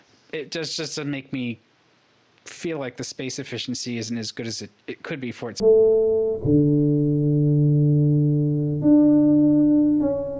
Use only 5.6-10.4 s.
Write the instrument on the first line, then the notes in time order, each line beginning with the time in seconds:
tuba
5.60 A3
6.44 D3
8.81 D4
10.00 C#4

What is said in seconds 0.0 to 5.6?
it just just to make me feel like the space efficiency isn't as good as it, it could be for its